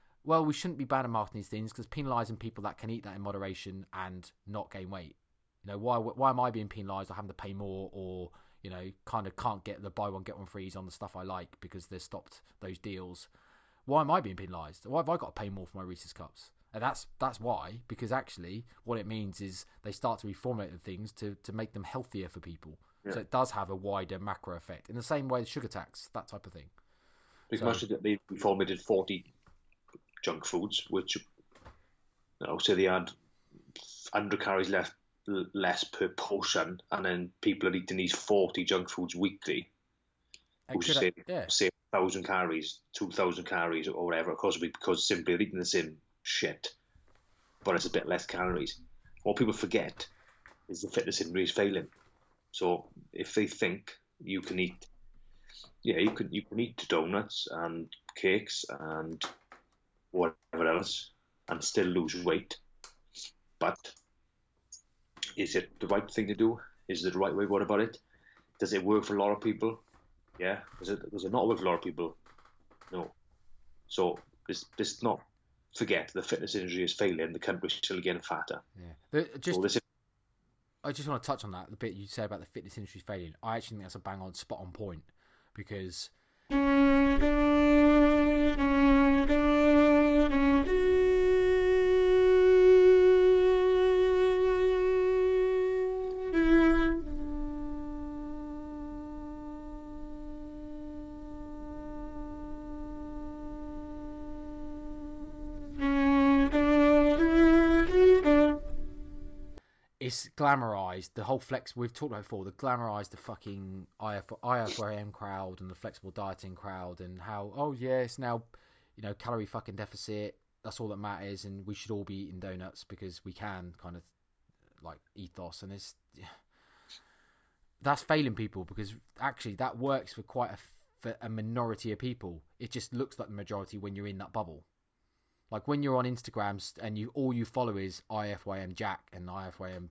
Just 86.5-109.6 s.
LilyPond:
\new Staff \with { instrumentName = "viola" } { \time 4/4 \tempo 4 = 87 cis'4 d'2 cis'4 | d'4. cis'8 fis'2~ | fis'1~ | fis'2~ fis'16 e'4 d'8.~ |
d'1~ | d'1~ | d'1 | cis'4 d'4 e'4 fis'8 d'8 | }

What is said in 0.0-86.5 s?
well, we shouldn't be banning marketing these things because penalising people that can eat that in moderation and not gain weight. You know, why why am I being penalised or having to pay more or, you know, kind of can't get the buy one, get one freeze on the stuff I like because they've stopped those deals? Why am I being penalised? Why have I got to pay more for my Reese's Cups? And that's that's why, because actually what it means is they start to reformulate the things to, to make them healthier for people. Yeah. So it does have a wider macro effect. In the same way as sugar tax, that type of thing. Because so, they reformulated 40 junk foods, which you know, say they had 100 calories less less per portion, and then people are eating these 40 junk foods weekly. Which say, yeah. say 1,000 calories, 2,000 calories, or whatever. Of course, because simply they're eating the same shit, but it's a bit less calories. What people forget is the fitness industry is failing. So if they think you can eat, yeah, you can you can eat donuts and cakes and whatever else and still lose weight. But is it the right thing to do? Is it the right way What about it? Does it work for a lot of people? Yeah. Does it, does it not work for a lot of people? No. So this this not forget the fitness industry is failing. The country's still getting fatter. Yeah. The, just, so is, I just want to touch on that the bit you say about the fitness industry failing. I actually think that's a bang on spot on point because